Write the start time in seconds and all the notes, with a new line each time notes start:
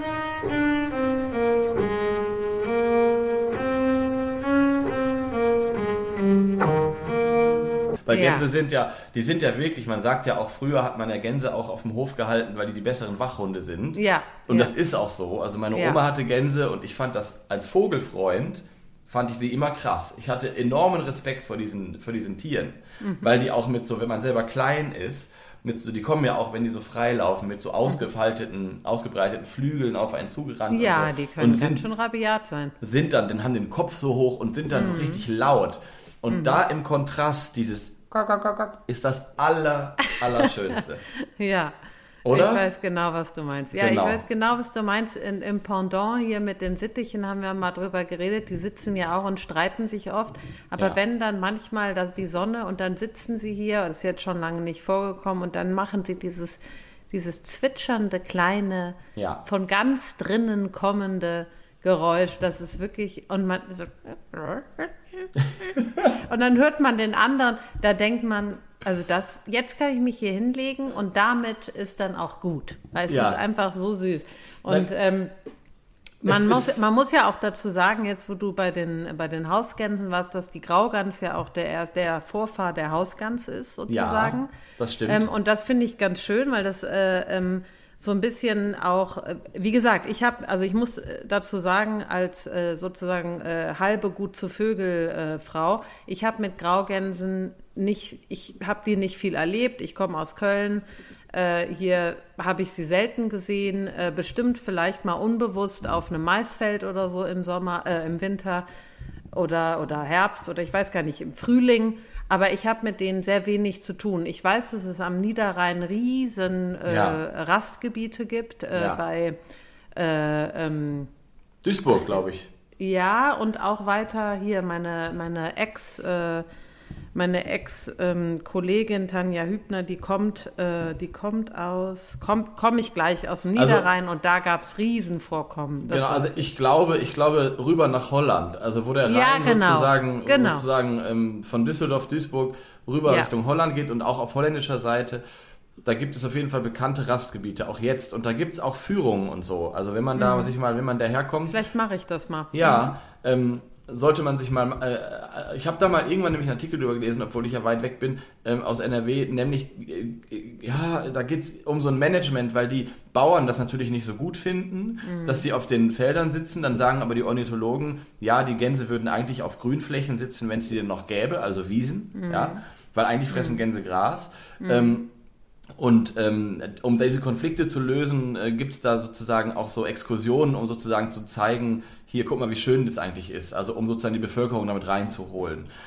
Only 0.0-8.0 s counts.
0.00 D#4
0.49 D4
0.91 C4
1.32 A#3
1.79 G#3
2.66 A#3
3.56 C4
4.42 C#4
4.89 C4
5.31 A#3
5.76 G#3
6.17 G3
6.64 D#3
7.07 A#3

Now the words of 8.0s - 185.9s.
Weil ja. Gänse sind ja, die sind ja wirklich, man sagt ja auch, früher hat man ja Gänse auch auf dem Hof gehalten, weil die die besseren Wachhunde sind. Ja. Und das ist auch so. Also meine Oma hatte Gänse und ich fand das als Vogelfreund fand ich die immer krass. Ich hatte enormen Respekt vor diesen, vor diesen Tieren, mhm. weil die auch mit so, wenn man selber klein ist, mit so, die kommen ja auch, wenn die so frei laufen, mit so ausgefalteten, ausgebreiteten Flügeln auf einen zugerannt. Ja, so. die können und sind, schon rabiat sein. Sind dann, dann haben den Kopf so hoch und sind dann mhm. so richtig laut. Und mhm. da im Kontrast dieses ist das aller, allerschönste. ja. Oder? Ich weiß genau, was du meinst. Ja, genau. ich weiß genau, was du meinst. In, Im Pendant hier mit den Sittichen haben wir mal drüber geredet. Die sitzen ja auch und streiten sich oft. Aber ja. wenn dann manchmal das die Sonne und dann sitzen sie hier, das ist jetzt schon lange nicht vorgekommen, und dann machen sie dieses, dieses zwitschernde, kleine, ja. von ganz drinnen kommende Geräusch. Das ist wirklich, und man so, und dann hört man den anderen, da denkt man, also das, jetzt kann ich mich hier hinlegen und damit ist dann auch gut. Weil es ja. ist einfach so süß. Und ähm, man muss, man muss ja auch dazu sagen, jetzt wo du bei den, bei den Hausgänsen warst, dass die Graugans ja auch der, der Vorfahr der Hausgans ist, sozusagen. Ja, das stimmt. Ähm, und das finde ich ganz schön, weil das äh, ähm, so ein bisschen auch, äh, wie gesagt, ich habe, also ich muss äh, dazu sagen, als äh, sozusagen äh, halbe gut zu Vögel äh, Frau, ich habe mit Graugänsen nicht, ich habe die nicht viel erlebt. Ich komme aus Köln. Äh, hier habe ich sie selten gesehen. Äh, bestimmt vielleicht mal unbewusst auf einem Maisfeld oder so im Sommer, äh, im Winter. oder, oder Herbst oder ich weiß gar nicht, im Frühling. Aber ich habe mit denen sehr wenig zu tun. Ich weiß, dass es am Niederrhein riesen äh, ja. Rastgebiete gibt. Äh, ja. Bei äh, ähm, Duisburg, glaube ich. Ja, und auch weiter hier meine, meine Ex- äh, meine Ex-Kollegin Tanja Hübner, die kommt, äh, die kommt aus, kommt, komme ich gleich aus dem also Niederrhein also, und da gab es Riesenvorkommen. genau, also ich glaube, ich glaube rüber nach Holland, also wo der Rhein ja, genau, sozusagen, genau. sozusagen ähm, von Düsseldorf, Duisburg rüber ja. Richtung Holland geht und auch auf holländischer Seite. Da gibt es auf jeden Fall bekannte Rastgebiete, auch jetzt. Und da gibt es auch Führungen und so. Also wenn man da mhm. sich mal, wenn man daherkommt. Vielleicht mache ich das mal. Ja, mhm. ähm, sollte man sich mal, äh, ich habe da mal irgendwann nämlich einen Artikel drüber gelesen, obwohl ich ja weit weg bin, ähm, aus NRW, nämlich, äh, ja, da geht es um so ein Management, weil die Bauern das natürlich nicht so gut finden, mhm. dass sie auf den Feldern sitzen, dann sagen aber die Ornithologen, ja, die Gänse würden eigentlich auf Grünflächen sitzen, wenn es die denn noch gäbe, also Wiesen, mhm. ja, weil eigentlich fressen mhm. Gänse Gras. Mhm. Ähm, und ähm, um diese Konflikte zu lösen, äh, gibt es da sozusagen auch so Exkursionen, um sozusagen zu zeigen, hier, guck mal, wie schön das eigentlich ist. Also um sozusagen die Bevölkerung damit reinzuholen.